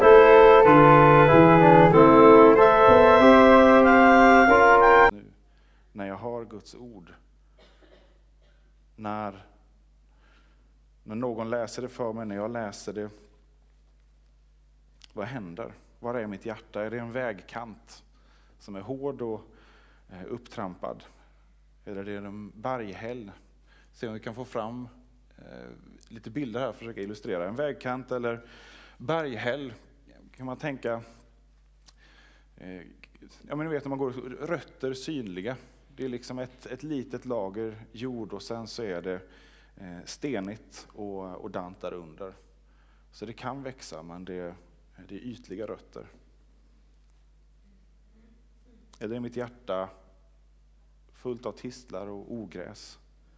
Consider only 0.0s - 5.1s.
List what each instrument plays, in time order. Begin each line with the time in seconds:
0.00 tuba A3, trombone E4, flute A4, clarinet C5
0.63 tuba D3, trombone F4, clarinet B4
1.27 tuba E3, trombone E4, flute G#4
1.59 trombone D4
1.91 tuba A3, trombone C4, flute E4, clarinet A4
2.55 trombone A4, flute C5, clarinet E5
2.87 tuba B3
3.20 tuba C4, trombone G4
3.83 clarinet F5
4.47 tuba C#4, trombone F4, flute A#4
4.79 clarinet G5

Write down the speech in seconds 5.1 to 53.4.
nu? När jag har Guds ord? När, när någon läser det för mig, när jag läser det, vad händer? Var är mitt hjärta? Är det en vägkant som är hård och eh, upptrampad? Eller är det en berghäll? Se om vi kan få fram eh, lite bilder här och försöka illustrera. En vägkant eller berghäll kan man tänka, eh, ja men ni vet när man går, rötter synliga. Det är liksom ett, ett litet lager jord och sen så är det stenigt och, och dant där under. Så det kan växa men det, det är ytliga rötter. Eller är mitt hjärta fullt av tistlar och ogräs?